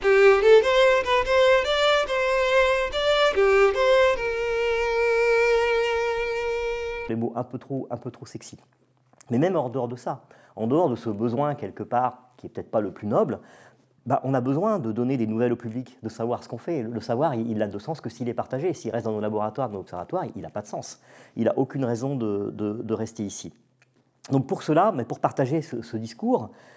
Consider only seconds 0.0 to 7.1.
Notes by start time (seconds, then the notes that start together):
0.02 G4
0.42 A4
0.62 C5
1.04 B4
1.25 C5
1.64 D5
2.07 C5
2.92 D5
3.34 G4
3.74 C5
4.16 A#4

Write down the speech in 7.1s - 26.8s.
les mots un peu trop, un peu trop sexy. Mais même en dehors de ça, en dehors de ce besoin quelque part, qui est peut-être pas le plus noble, bah, on a besoin de donner des nouvelles au public, de savoir ce qu'on fait. Le savoir, il n'a de sens que s'il est partagé. S'il reste dans nos laboratoires, dans nos observatoires, il n'a pas de sens. Il n'a aucune raison de, rester ici. Donc pour cela, mais pour partager ce, discours,